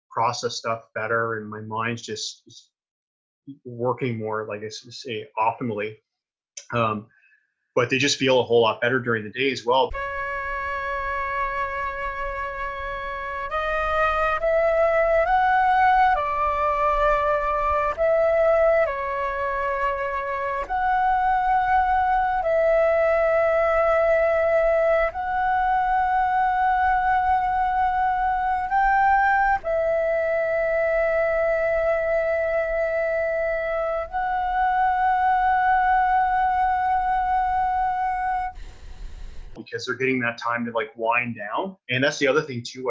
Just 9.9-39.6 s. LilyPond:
\new Staff \with { instrumentName = "flute" } { \time 4/4 \tempo 4 = 67 cis''1 | dis''4 e''4 fis''4 d''4~ | d''4 e''4 cis''2 | fis''2 e''2~ |
e''4 fis''2.~ | fis''4 g''4 e''2~ | e''2. fis''4~ | fis''1 | }